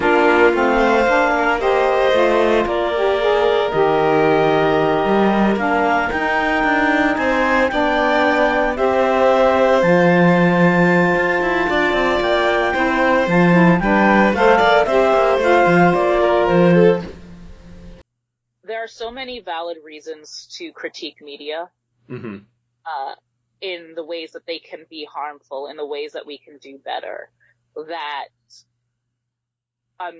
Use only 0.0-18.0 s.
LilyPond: <<
  \new Staff \with { instrumentName = "clarinet" } { \time 4/4 \tempo 4 = 113 ais'4 f''2 dis''4~ | dis''4 d''2 dis''4~ | dis''2~ dis''8 f''4 g''8~ | g''4. gis''4 g''4.~ |
g''8 e''2 a''4.~ | a''2. g''4~ | g''4 a''4 g''4 f''4 | e''4 f''4 d''4 c''4 | }
  \new Staff \with { instrumentName = "violin" } { \time 4/4 f'4. c''4 ais'8 c''4~ | c''4 ais'2.~ | ais'1~ | ais'4. c''4 d''4.~ |
d''8 c''2.~ c''8~ | c''2 d''2 | c''2 b'4 c''8 d''8 | c''2~ c''8 ais'4 a'8 | }
  \new Staff \with { instrumentName = "saxophone" } { \time 4/4 d'4 c'4 d'4 g'4 | f'4. g'8 gis'4 g'4~ | g'2~ g'8 d'4 dis'8~ | dis'2~ dis'8 d'4.~ |
d'8 g'2 f'4.~ | f'1 | e'4 f'8 e'8 d'4 a'4 | g'4 f'2. | }
  \new Staff \with { instrumentName = "cello" } { \time 4/4 ais4 a4 ais2 | a4 ais2 dis4~ | dis4. g4 ais4 dis'8~ | dis'8 d'4 c'4 b4.~ |
b8 c'2 f4.~ | f4 f'8 e'8 d'8 c'8 ais4 | c'4 f4 g4 a8 ais8 | c'8 ais8 a8 f8 ais4 f4 | }
>>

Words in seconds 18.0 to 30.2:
there are so many valid reasons to critique media Mhm. uh, in the ways that they can be harmful, in the ways that we can do better. That I'm